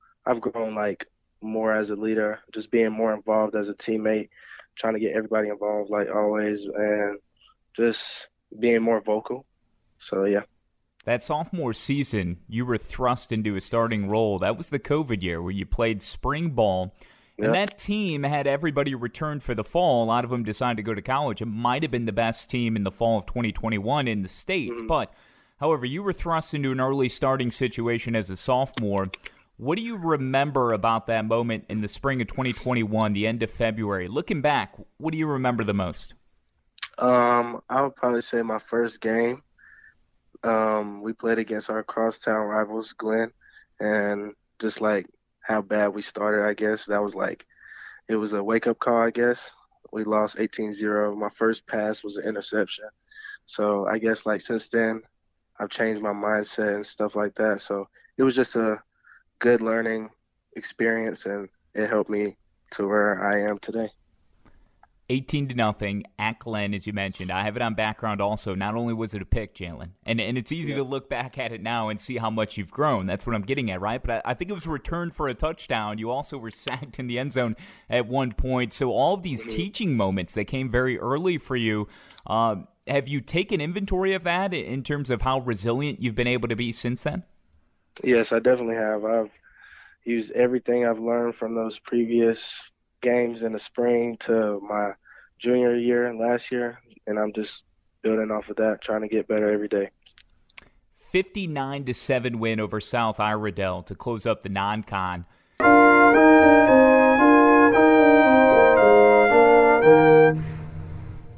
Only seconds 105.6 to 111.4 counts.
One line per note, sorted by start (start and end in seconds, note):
105.60 106.13 D4
105.60 106.13 F4
105.60 106.65 A#4
105.60 106.14 F5
106.13 106.39 D#4
106.13 107.18 D#4
106.13 106.66 G5
106.42 106.68 D4
106.65 107.18 C4
106.65 107.18 C5
106.65 107.71 G#5
107.18 107.71 D4
107.18 107.71 F4
107.18 108.24 A#4
107.71 109.29 D#4
107.71 107.98 D#4
107.71 108.76 G5
107.98 108.24 D4
108.24 108.50 C4
108.24 109.30 C5
108.52 108.79 A#3
108.76 109.30 G#3
108.76 109.81 F5
109.29 109.82 A#3
109.29 109.81 D4
109.29 110.37 A#4
109.81 110.35 D#3
109.81 110.35 A#3
109.81 110.34 G5